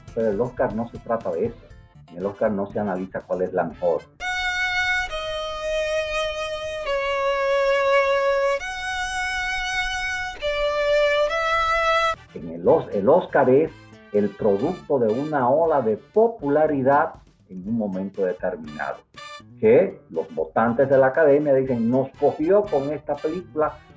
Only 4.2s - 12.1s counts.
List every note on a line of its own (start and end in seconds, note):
4.20 5.08 F#5
5.09 6.86 D#5
6.86 8.59 C#5
8.59 10.36 F#5
10.41 11.29 D5
11.29 12.14 E5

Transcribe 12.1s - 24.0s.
En el, el Oscar es el producto de una ola de popularidad en un momento determinado. Que los votantes de la academia dicen, nos cogió con esta película